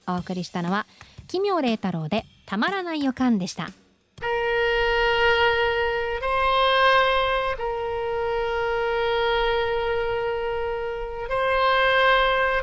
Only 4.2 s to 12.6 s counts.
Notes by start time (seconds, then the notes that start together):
4.22 A#4
6.21 C5
7.58 A#4
11.29 C5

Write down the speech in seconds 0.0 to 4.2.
お送りしたのは奇妙麗太郎でたまらない予感でした。